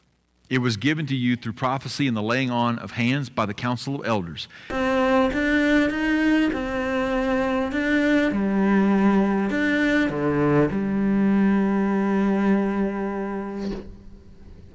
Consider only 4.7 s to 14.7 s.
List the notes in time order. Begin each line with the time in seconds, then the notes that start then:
4.70 C4
5.33 D4
5.90 D#4
6.52 C4
7.72 D4
8.31 G3
9.50 D4
10.09 D3
10.71 G3